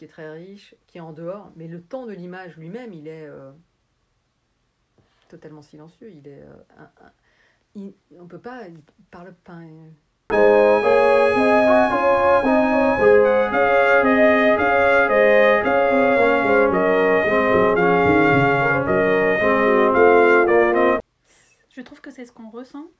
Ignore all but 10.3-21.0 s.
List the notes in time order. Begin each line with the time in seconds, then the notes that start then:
10.30 G#3 D#4 C5 G#5
10.81 A#3 G#4 C#5
11.35 C4 D#5
11.66 F#4
11.90 C#4 F4 C#5
12.42 C4 D#4 D#5
12.72 C#5
12.96 G#3 G#4 C5
13.24 F#5
13.51 C#4 C#5 F5
14.01 C4 D#5
14.57 C#4 C#5 F5
15.07 G#3 C5 D#5
15.64 C#4 C#5 F5
15.89 C4
16.16 A#3 C#4
16.43 G#3 C5
16.69 F#3 A#4 D#5
17.25 G#3 C4 G#4
17.53 F#3
17.75 F3 C#4 F5
18.05 D#3
18.32 C#3
18.61 A#4
18.71 C5
18.86 F#3 A#4 D#5
19.39 G#3 C4 G#4
19.65 F#4
19.91 A3 F4 F5
20.47 A#3 D5
20.72 C4 D#5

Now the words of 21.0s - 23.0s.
Je trouve que c'est ce qu'on ressent